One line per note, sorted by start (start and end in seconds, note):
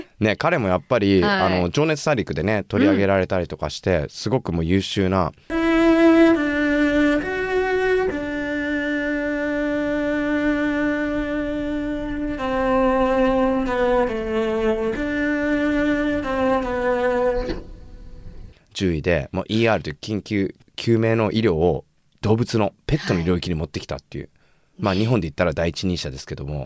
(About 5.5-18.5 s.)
5.50 6.35 E4
6.35 7.20 D4
7.22 8.08 F#4
8.10 12.38 D4
12.38 13.66 C4
13.66 14.08 B3
14.08 14.93 A3
14.96 16.23 D4
16.23 16.63 C4
16.63 17.49 B3